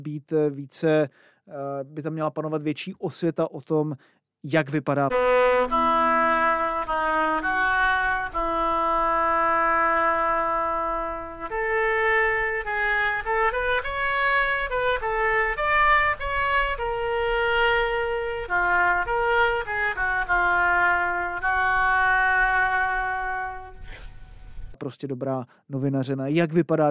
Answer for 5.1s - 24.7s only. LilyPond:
\new Staff \with { instrumentName = "oboe" } { \time 4/4 \tempo 4 = 103 b4 e'2 dis'4 | fis'4. e'2~ e'8~ | e'2. a'4~ | a'4 gis'4 a'8 b'8 cis''4~ |
cis''8 b'8 a'4 d''4 cis''4 | ais'2. f'4 | ais'4 gis'8 fis'8 f'2 | fis'1 | }